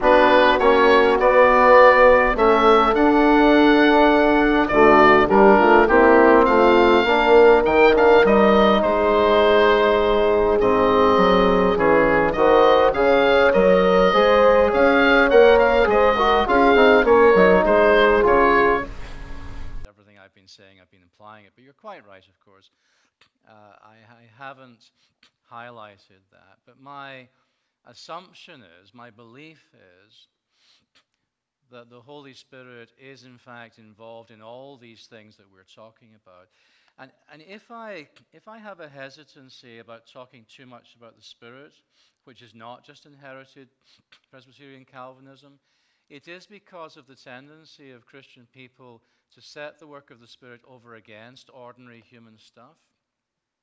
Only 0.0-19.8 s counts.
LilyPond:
<<
  \new Staff \with { instrumentName = "oboe" } { \time 4/4 \tempo 4 = 102 b'4 cis''4 d''2 | e''4 fis''2. | d''4 ais'4 g'4 f''4~ | f''4 g''8 f''8 dis''4 c''4~ |
c''2 dis''2 | gis'4 dis''4 f''4 dis''4~ | dis''4 f''4 fis''8 f''8 dis''4 | f''4 cis''4 c''4 cis''4 | }
  \new Staff \with { instrumentName = "horn" } { \time 4/4 fis'1 | a'1 | fis'4 g'8 f'8 e'4 f'4 | ais'2. gis'4~ |
gis'1~ | gis'4 c''4 cis''2 | c''4 cis''2 c''8 ais'8 | gis'4 ais'4 gis'2 | }
  \new Staff \with { instrumentName = "trombone" } { \time 4/4 d'4 cis'4 b2 | cis'4 d'2. | a4 d'4 c'2 | d'4 dis'8 d'8 dis'2~ |
dis'2 c'2 | cis'4 fis'4 gis'4 ais'4 | gis'2 ais'4 gis'8 fis'8 | f'8 dis'8 cis'8 dis'4. f'4 | }
  \new Staff \with { instrumentName = "bassoon" } { \time 4/4 b4 ais4 b2 | a4 d'2. | d4 g8 a8 ais4 a4 | ais4 dis4 g4 gis4~ |
gis2 gis,4 fis4 | e4 dis4 cis4 fis4 | gis4 cis'4 ais4 gis4 | cis'8 c'8 ais8 fis8 gis4 cis4 | }
>>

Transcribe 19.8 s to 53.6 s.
Everything I've been saying, I've been implying it. But you're quite right, of course. Uh, I, I haven't highlighted that. But my assumption is, my belief is, that the Holy Spirit is in fact involved in all these things that we're talking about. And, and if, I, if I have a hesitancy about talking too much about the Spirit, which is not just inherited Presbyterian Calvinism, it is because of the tendency of Christian people to set the work of the Spirit over against ordinary human stuff,